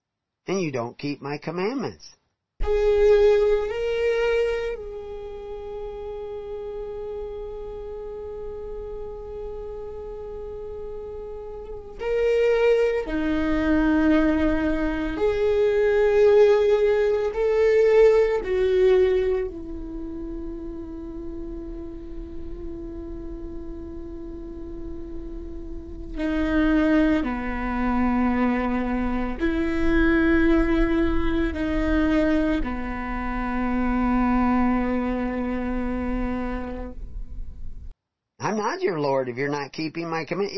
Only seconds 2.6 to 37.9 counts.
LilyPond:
\new Staff \with { instrumentName = "viola" } { \time 4/4 \tempo 4 = 56 gis'4 ais'4 gis'2~ | gis'1~ | gis'8. ais'4 dis'2 gis'16~ | gis'4.~ gis'16 a'4 fis'4 e'16~ |
e'1~ | e'2 dis'4 b4~ | b4 e'2 dis'4 | b1 | }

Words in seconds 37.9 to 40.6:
I'm not your Lord if you're not keeping my commandments.